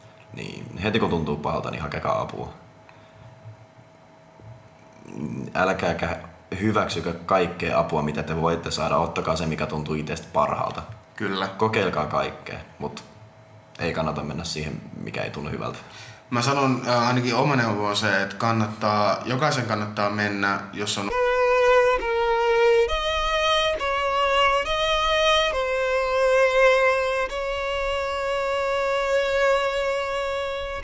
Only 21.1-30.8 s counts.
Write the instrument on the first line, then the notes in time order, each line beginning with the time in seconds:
violin
21.10 B4
22.00 A#4
22.87 D#5
23.79 C#5
24.65 D#5
25.52 C5
27.29 C#5